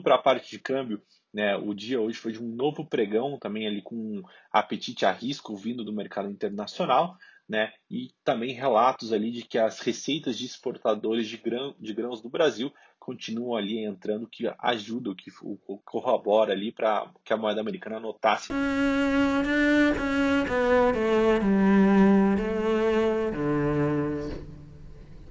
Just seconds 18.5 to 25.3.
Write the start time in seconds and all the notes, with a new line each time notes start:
18.50 C#4
19.44 D4
19.97 C#4
20.48 B3
20.94 A3
21.41 G3
22.37 A3
23.32 D3